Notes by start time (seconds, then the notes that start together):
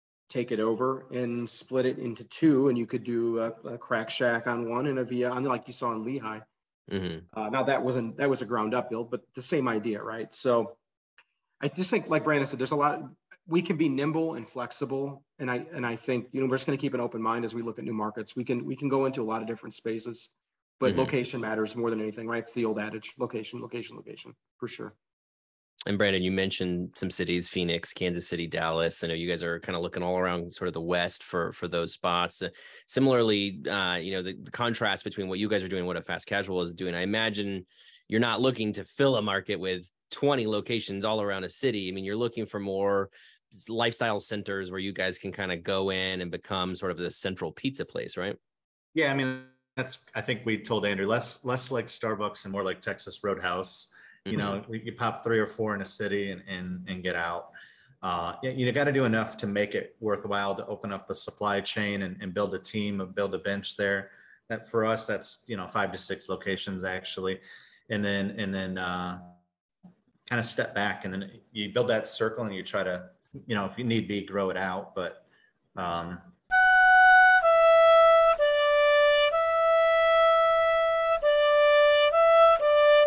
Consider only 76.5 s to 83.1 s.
76.50 F#5
77.42 E5
78.38 D5
79.31 E5
81.22 D5
82.11 E5
82.59 D5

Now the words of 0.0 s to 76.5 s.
take it over, and split it into two, and you could do a, a crack shack on one and a via on like you saw in Lehi. Mm-hmm. Uh, now that wasn't that was a ground up build, but the same idea, right? So I just think, like Brandon said, there's a lot we can be nimble and flexible and i and i think you know we're just going to keep an open mind as we look at new markets we can we can go into a lot of different spaces but mm-hmm. location matters more than anything right it's the old adage location location location for sure and Brandon, you mentioned some cities: Phoenix, Kansas City, Dallas. I know you guys are kind of looking all around, sort of the West for for those spots. Uh, similarly, uh, you know the, the, contrast between what you guys are doing, what a fast casual is doing. I imagine you're not looking to fill a market with 20 locations all around a city. I mean, you're looking for more lifestyle centers where you guys can kind of go in and become sort of the central pizza place, right? Yeah, I mean that's I think we told Andrew less less like Starbucks and more like Texas Roadhouse. You mm-hmm. know, you pop three or four in a city and and, and get out. Uh, you, got to do enough to make it worthwhile to open up the supply chain and, and build a team, build a bench there. That for us, that's you know five to six locations actually, and then and then uh, kind of step back and then you build that circle and you try to you know, if you need be, grow it out. But um,